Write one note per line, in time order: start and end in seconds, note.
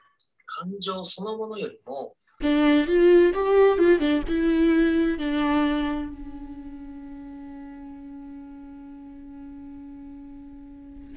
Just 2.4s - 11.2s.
2.42 2.87 D4
2.87 3.33 F4
3.34 3.78 G4
3.78 3.99 F4
3.99 4.22 D4
4.27 5.18 E4
5.18 6.09 D4
6.09 11.17 C#4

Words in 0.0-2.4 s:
感情そのものよりも、